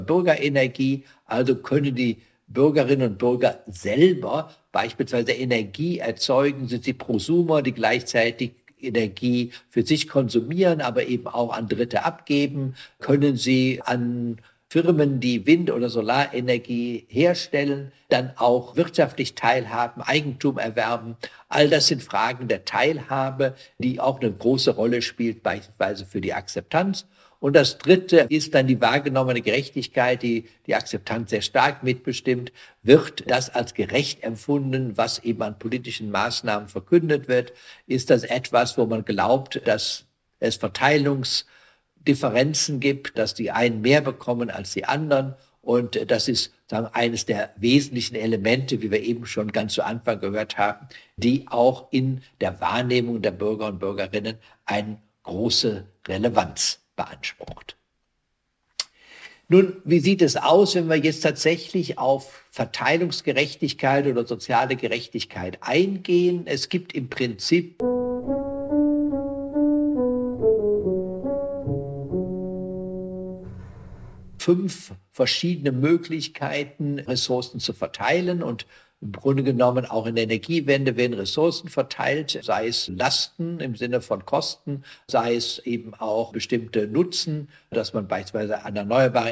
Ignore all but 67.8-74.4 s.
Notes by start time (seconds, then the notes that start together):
67.80 B3
68.26 C#4
68.69 D4
69.10 C#4
69.53 D4
69.95 B3
70.41 A3
70.58 G#3
70.84 F#3
71.23 C#4
71.66 C#3
72.11 F#3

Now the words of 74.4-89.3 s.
fünf verschiedene Möglichkeiten, Ressourcen zu verteilen und Im Grunde genommen auch in der Energiewende werden Ressourcen verteilt, sei es Lasten im Sinne von Kosten, sei es eben auch bestimmte Nutzen, dass man beispielsweise an erneuerbare